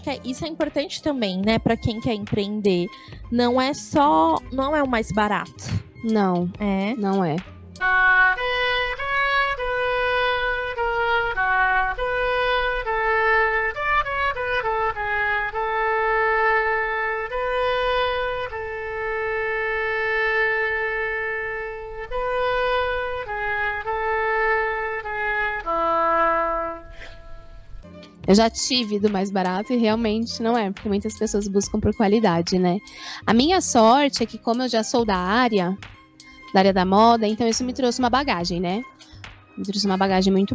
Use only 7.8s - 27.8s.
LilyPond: \new Staff \with { instrumentName = "oboe" } { \time 4/4 \tempo 4 = 101 fis'4 b'4 cis''4 b'4~ | b'4 ais'4 fis'4 b'4~ | b'8 a'4. d''8 cis''8 b'8 a'8 | gis'4 a'2. |
b'2 a'2~ | a'1 | b'2 gis'4 a'4~ | a'4 gis'4 e'2 | }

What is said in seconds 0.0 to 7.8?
que é, isso é importante também, né, para quem quer empreender. Não é só, não é o mais barato. Não, é, não é.